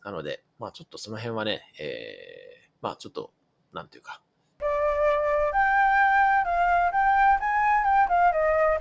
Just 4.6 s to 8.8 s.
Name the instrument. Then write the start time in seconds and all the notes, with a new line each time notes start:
flute
4.60 D5
5.52 G5
6.44 F5
6.92 G5
7.39 G#5
7.84 G5
8.08 F5
8.32 D#5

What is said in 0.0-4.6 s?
なので、まあちょっとその辺はね、えー、まあちょっと、なんていうか、